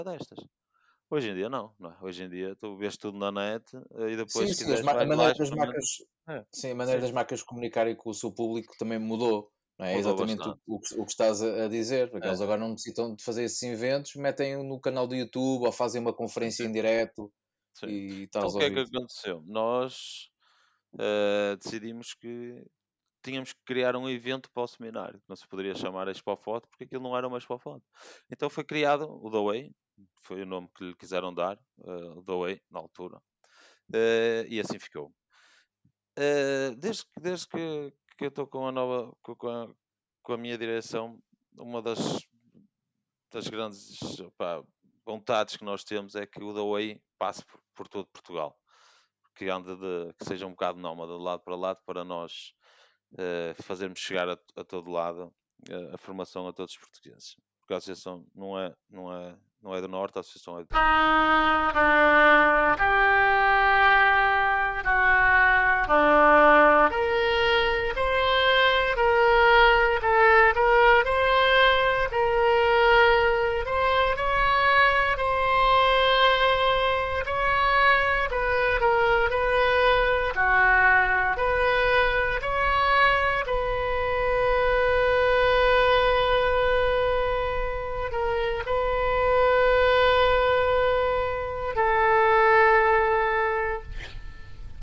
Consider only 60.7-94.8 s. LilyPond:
\new Staff \with { instrumentName = "oboe" } { \time 4/4 \tempo 4 = 58 dis'4 d'4 g'2 | fis'4 d'4 ais'4 c''4 | ais'4 a'8 ais'8 c''4 ais'4~ | ais'8 c''8 cis''4 c''2 |
cis''4 b'8 ais'8 b'4 fis'4 | b'4 cis''4 b'2~ | b'2~ b'8 ais'8 b'4~ | b'2 a'2 | }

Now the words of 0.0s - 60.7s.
destas. Hoje em dia não, não é? Hoje em dia tu vês tudo na net e depois sim, sim, a maneira das marcas, é. sim, a maneira sim. das marcas comunicarem com o seu público também mudou. Não é mudou exatamente o, o, o, que estás a, dizer, porque é. eles agora não necessitam de fazer esses eventos, metem no canal do YouTube ou fazem uma conferência em direto e então, o que é que aconteceu? Nós uh, decidimos que tínhamos que criar um evento para o seminário, que não se poderia chamar Expo Foto, porque aquilo não era uma Expo Foto. Então foi criado o The Way, foi o nome que lhe quiseram dar, uh, The Way, na altura, uh, e assim ficou. Uh, desde, desde que, que eu estou com a nova, com a, com a minha direção, uma das, das grandes vontades que nós temos é que o The Way passe por, por todo Portugal. Que anda de, que seja um bocado nómada de lado para lado para nós uh, fazermos chegar a, a todo lado uh, a formação a todos os portugueses. Porque a associação não é, não é, não é do norte, a associação é do